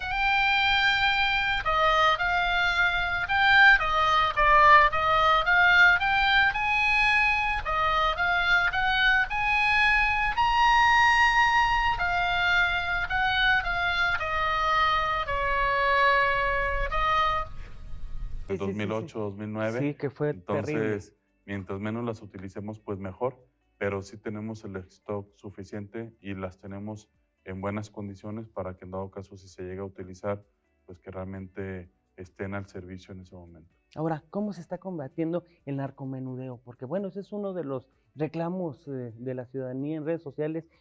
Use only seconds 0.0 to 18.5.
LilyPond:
\new Staff \with { instrumentName = "oboe" } { \time 4/4 \tempo 4 = 110 g''2. dis''4 | f''2 g''4 dis''4 | d''4 dis''4 f''4 g''4 | gis''2 dis''4 f''4 |
fis''4 gis''2 ais''4~ | ais''2 f''2 | fis''4 f''4 dis''2 | cis''2. dis''4 | }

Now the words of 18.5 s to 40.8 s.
el 2008, 2009. Sí, que fue Entonces, mientras menos las utilicemos, pues mejor, pero sí tenemos el stock suficiente y las tenemos en buenas condiciones para que en dado caso si se llega a utilizar, pues que realmente estén al servicio en ese momento. Ahora, ¿cómo se está combatiendo el narcomenudeo? Porque bueno, ese es uno de los reclamos eh, de la ciudadanía en redes sociales